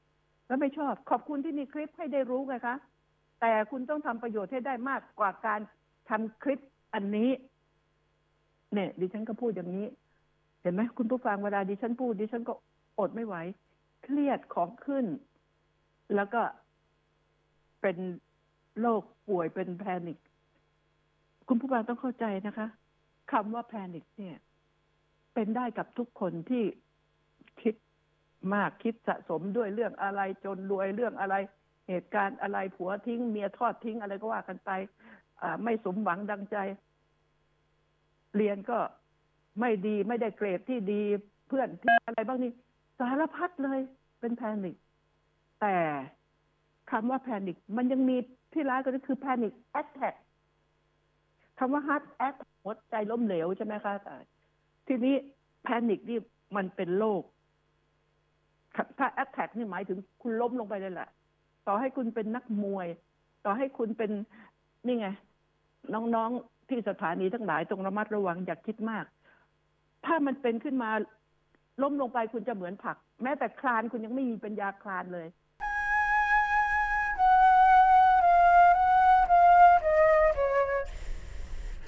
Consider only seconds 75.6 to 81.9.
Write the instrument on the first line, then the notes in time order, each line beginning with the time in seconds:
flute
75.60 G#5
77.16 F#5
78.21 F5
78.73 F#5
79.27 F5
79.81 D#5
80.35 C#5